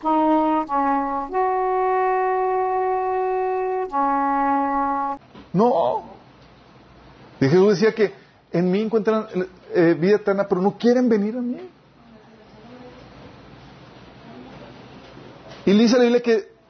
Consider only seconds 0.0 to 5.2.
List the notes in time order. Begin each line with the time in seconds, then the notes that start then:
0.02 D#4
0.65 C#4
1.29 F#4
3.87 C#4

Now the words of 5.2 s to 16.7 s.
No. Jesús decía que en mí encuentran eh, vida eterna, pero no quieren venir a mí. Y dice la Biblia que,